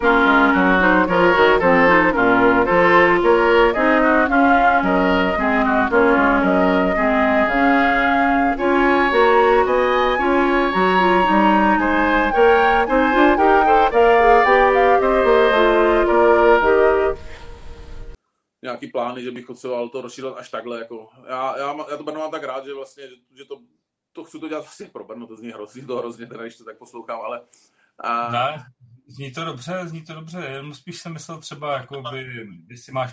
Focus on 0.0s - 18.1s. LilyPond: <<
  \new Staff \with { instrumentName = "flute" } { \time 4/4 \tempo 4 = 112 ais'4. c''8 cis''4 c''4 | ais'4 c''4 cis''4 dis''4 | f''4 dis''2 cis''4 | dis''2 f''2 |
gis''4 ais''4 gis''2 | ais''2 gis''4 g''4 | gis''4 g''4 f''4 g''8 f''8 | dis''2 d''4 dis''4 | }
  \new Staff \with { instrumentName = "oboe" } { \time 4/4 f'4 fis'4 ais'4 a'4 | f'4 a'4 ais'4 gis'8 fis'8 | f'4 ais'4 gis'8 fis'8 f'4 | ais'4 gis'2. |
cis''2 dis''4 cis''4~ | cis''2 c''4 cis''4 | c''4 ais'8 c''8 d''2 | c''2 ais'2 | }
  \new Staff \with { instrumentName = "clarinet" } { \time 4/4 cis'4. dis'8 f'8 fis'8 c'8 dis'8 | cis'4 f'2 dis'4 | cis'2 c'4 cis'4~ | cis'4 c'4 cis'2 |
f'4 fis'2 f'4 | fis'8 f'8 dis'2 ais'4 | dis'8 f'8 g'8 a'8 ais'8 gis'8 g'4~ | g'4 f'2 g'4 | }
  \new Staff \with { instrumentName = "bassoon" } { \time 4/4 ais8 gis8 fis4 f8 dis8 f4 | ais,4 f4 ais4 c'4 | cis'4 fis4 gis4 ais8 gis8 | fis4 gis4 cis2 |
cis'4 ais4 b4 cis'4 | fis4 g4 gis4 ais4 | c'8 d'8 dis'4 ais4 b4 | c'8 ais8 a4 ais4 dis4 | }
>>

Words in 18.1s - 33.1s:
nějaký plány, že bych potřeboval to rozšířit až takhle. Jako. Já, já, já, to Brno mám tak rád, že vlastně, že, že to, to chci to dělat vlastně pro Brno, to zní hrozně, to hrozně, teda, když to tak poslouchám, ale... A... Ne, zní to dobře, zní to dobře, jenom spíš jsem myslel třeba, jako by, jestli máš